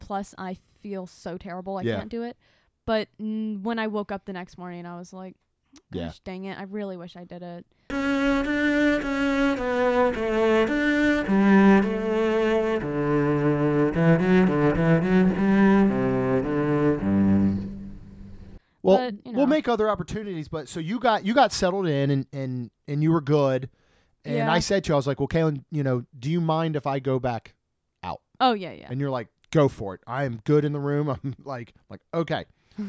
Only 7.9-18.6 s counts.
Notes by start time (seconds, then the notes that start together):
7.90 C#4
8.45 D4
9.02 C#4
9.57 B3
10.15 A3
10.67 D4
11.27 G3
11.83 A3
12.81 D3
13.94 E3
14.20 F#3
14.47 D3
14.75 E3
15.02 F#3
15.37 G3
15.89 C3
16.43 D3
17.00 G2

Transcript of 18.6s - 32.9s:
Well, But, you know. we'll make other opportunities. But so you got you got settled in and and and you were good. And Yeah. I said to you, I was like, "Well, Kaylin, you know, do you mind if I go back out?" Oh yeah yeah. And you're like, "Go for it. I am good in the room." I'm like, like okay.